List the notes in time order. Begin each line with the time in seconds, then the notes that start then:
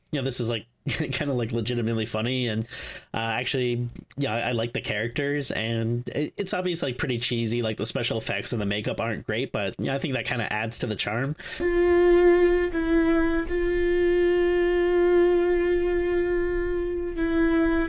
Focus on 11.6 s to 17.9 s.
11.60 F4
12.72 E4
13.48 F4
17.16 E4